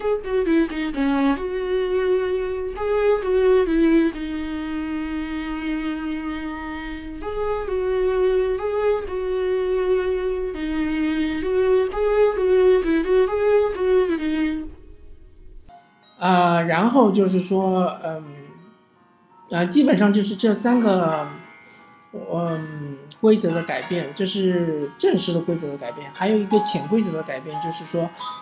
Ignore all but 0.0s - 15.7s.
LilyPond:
\new Staff \with { instrumentName = "viola" } { \time 4/4 \tempo 4 = 131 gis'8 fis'8 e'8 dis'8 cis'4 fis'4~ | fis'2 gis'4 fis'4 | e'4 dis'2.~ | dis'2.~ dis'8. gis'16~ |
gis'8. fis'2 gis'4 fis'16~ | fis'2. dis'4~ | dis'4 fis'4 gis'4 fis'4 | e'8 fis'8 gis'4 fis'8. e'16 dis'4 | }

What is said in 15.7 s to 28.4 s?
啊，然后就是说，嗯，啊，基本上就是这三个，嗯，规则的改变，这是正式的规则的改变，还有一个潜规则的改变，就是说，